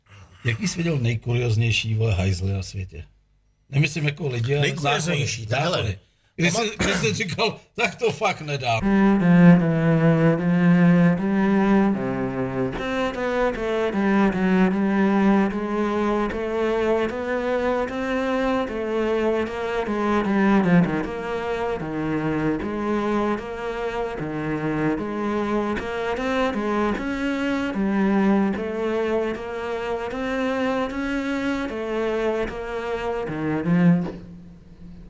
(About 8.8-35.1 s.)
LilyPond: \new Staff \with { instrumentName = "cello" } { \time 4/4 \tempo 4 = 76 g8 f8 e4 f4 g4 | c4 c'8 b8 a8 g8 fis8 g8~ | g8 gis4 a4 b4 c'8~ | c'8 a4 ais8 gis8 g8 f16 dis16 ais8~ |
ais8 dis4 gis4 ais4 dis8~ | dis8 gis4 ais8 c'8 gis8 cis'4 | g4 a4 ais4 c'4 | cis'4 a4 ais4 dis8 f8 | }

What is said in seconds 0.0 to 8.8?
Jaký jsi viděl nejkurioznější, vole, hajzly na světě? Nemyslím jako lidi, ale Nejkurioznější, takhle. Když jsi, když jsi říkal, tak to fakt nedám.